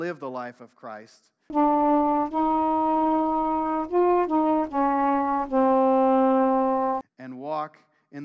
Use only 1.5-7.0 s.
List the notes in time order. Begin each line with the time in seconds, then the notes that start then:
1.50 D4
2.29 D#4
3.88 F4
4.26 D#4
4.68 C#4
5.47 C4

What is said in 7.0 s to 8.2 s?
and walk in